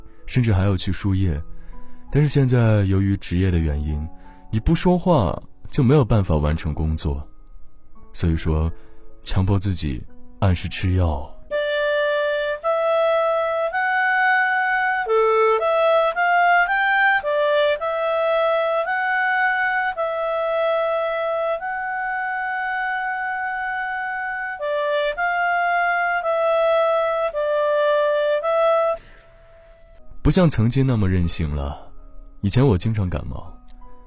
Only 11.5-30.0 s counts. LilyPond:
\new Staff \with { instrumentName = "clarinet" } { \time 4/4 \tempo 4 = 110 d''2 e''2 | fis''2~ fis''8 a'4 e''8~ | e''8 f''4 g''4 d''4 e''8~ | e''4. fis''2 e''8~ |
e''2~ e''8 fis''4.~ | fis''1 | d''4 f''2 e''4~ | e''4 d''2 e''4 | }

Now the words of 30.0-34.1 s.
不像曾经那么任性了。以前我经常感冒，